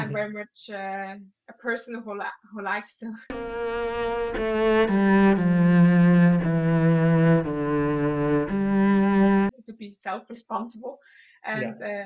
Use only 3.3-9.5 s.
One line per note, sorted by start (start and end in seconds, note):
3.30 4.33 A#3
4.37 4.88 A3
4.88 5.36 G3
5.36 6.39 F3
6.43 7.44 E3
7.44 8.47 D3
8.49 9.49 G3